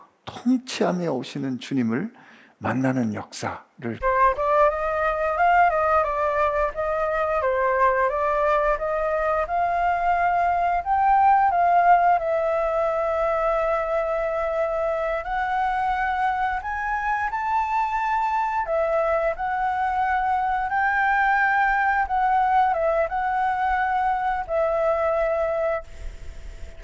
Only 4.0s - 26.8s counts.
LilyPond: \new Staff \with { instrumentName = "flute" } { \time 4/4 \tempo 4 = 88 c''8 d''8 dis''4 f''8 dis''8 d''4 | dis''4 c''4 d''4 dis''4 | f''2 g''4 f''4 | e''1~ |
e''8 fis''2 gis''4 a''8~ | a''4. e''4 fis''4.~ | fis''8 g''2 fis''4 e''8 | fis''2 e''2 | }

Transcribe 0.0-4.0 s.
통치하며 오시는 주님을 만나는 역사를